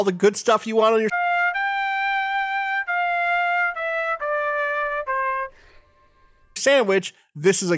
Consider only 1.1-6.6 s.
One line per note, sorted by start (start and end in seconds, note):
1.10 1.53 F5
1.53 2.86 G5
2.86 3.75 F5
3.75 4.19 E5
4.20 5.06 D5
5.06 5.50 C5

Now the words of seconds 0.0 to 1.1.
the good stuff you want on your